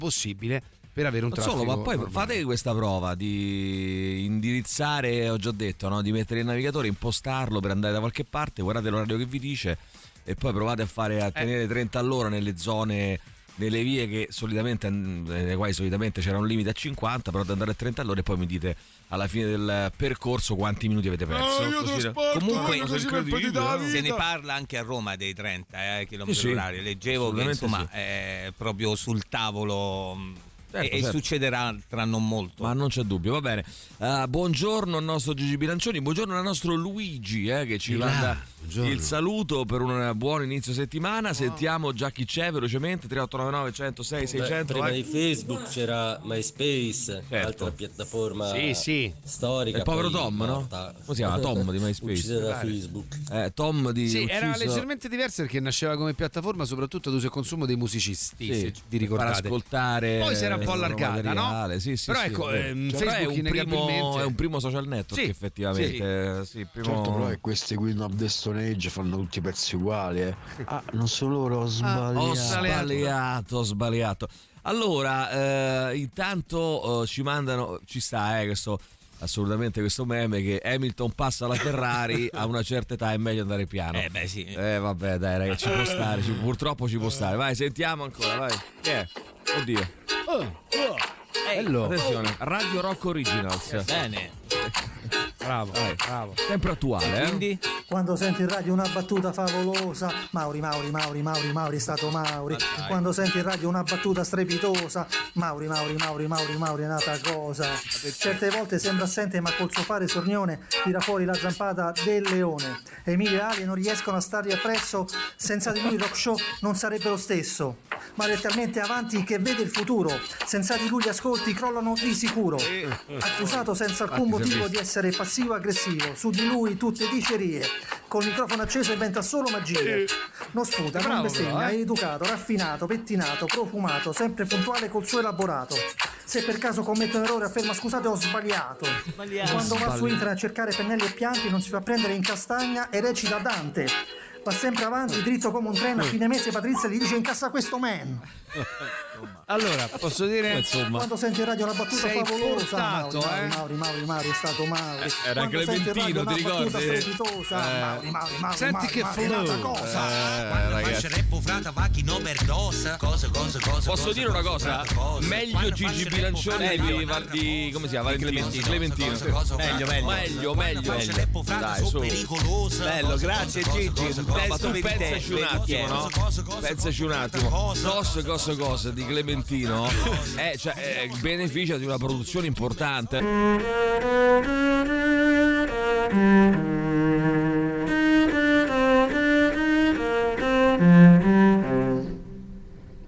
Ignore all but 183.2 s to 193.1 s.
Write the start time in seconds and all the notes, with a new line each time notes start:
183.20 G#3
183.60 A#3
184.01 B3
184.44 C#4
184.86 D4
185.68 A#3
186.11 G3
186.54 D#3
187.87 D#4
188.31 D4
188.68 C4
189.11 D4
189.53 D#4
189.96 A#3
190.40 C4
190.78 F3
191.23 G3
191.62 C3